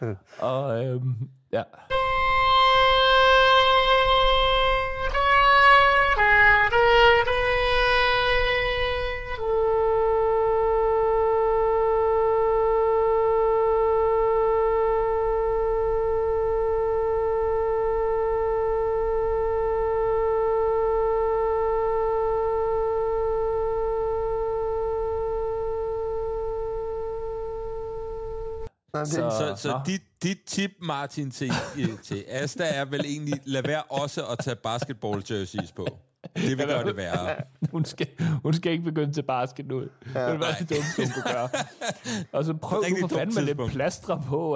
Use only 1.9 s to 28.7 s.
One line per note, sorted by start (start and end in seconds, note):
1.90 5.09 C5
5.13 6.16 C#5
6.16 6.70 G#4
6.71 7.24 A#4
7.26 9.38 B4
9.38 28.67 A4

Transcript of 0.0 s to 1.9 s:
Og øhm, ja.